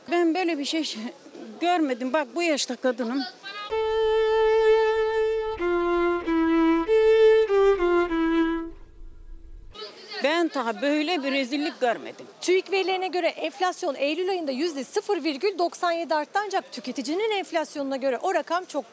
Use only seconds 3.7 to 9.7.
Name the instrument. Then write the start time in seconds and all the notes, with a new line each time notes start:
violin
3.70 A4
5.59 F4
6.26 E4
6.86 A4
7.48 G4
7.78 F4
8.08 E4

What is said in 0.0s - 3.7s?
Ben böyle bir şey görmedim. Bak bu yaşta kadınım.